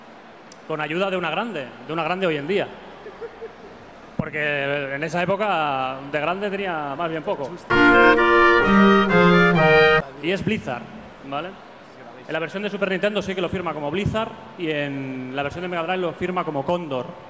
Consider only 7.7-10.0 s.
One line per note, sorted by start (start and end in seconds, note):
7.70 8.60 A#3
7.70 7.97 D4
7.70 8.16 F4
7.70 7.92 A#4
7.93 8.15 D#4
7.93 8.16 C5
8.15 8.62 F4
8.15 9.08 A#4
8.15 8.62 D5
8.62 9.10 G3
8.62 9.08 G4
8.62 9.09 D#5
9.08 9.56 F3
9.08 9.54 G#4
9.08 9.32 C5
9.08 9.54 F5
9.32 9.55 D5
9.54 10.01 D#3
9.54 10.01 A#4
9.54 10.01 D#5
9.54 10.01 G5